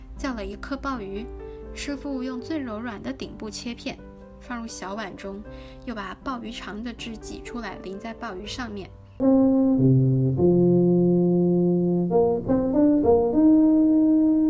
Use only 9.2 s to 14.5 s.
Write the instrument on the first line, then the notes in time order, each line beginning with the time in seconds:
tuba
9.20 C4
9.77 C3
10.37 F3
12.10 A#3
12.47 C4
12.73 D4
13.03 A#3
13.33 D#4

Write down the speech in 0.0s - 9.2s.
叫了一颗鲍鱼，师傅用最柔软的顶部切片，放入小碗中，又把鲍鱼肠的汁挤出来淋在鲍鱼上面。